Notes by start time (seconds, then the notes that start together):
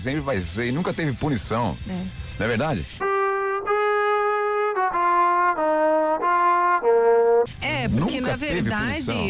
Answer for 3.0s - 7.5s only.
3.00 G4
3.66 G#4
4.76 F#4
4.92 F4
5.56 D#4
6.21 F4
6.82 A#3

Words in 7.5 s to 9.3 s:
É, porque Nunca na verdade,